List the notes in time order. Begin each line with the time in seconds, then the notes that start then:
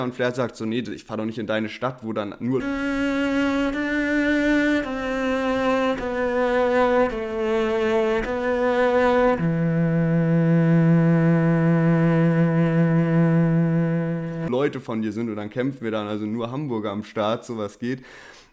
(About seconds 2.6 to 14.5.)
2.60 C#4
3.73 D4
4.83 C4
5.99 B3
7.10 A3
8.24 B3
9.38 E3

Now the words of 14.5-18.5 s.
Leute von dir sind und dann kämpfen wir dann, also nur Hamburger am Start, sowas geht.